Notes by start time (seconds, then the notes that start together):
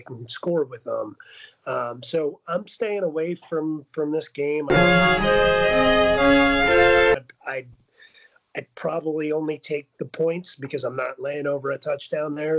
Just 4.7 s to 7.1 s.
4.70 F3 G#4 C#5 F5
4.99 F#3
5.19 G#3 C5 D#5
5.68 C4 D#5
6.16 C#4 C#5 F5
6.66 F4 A4 C5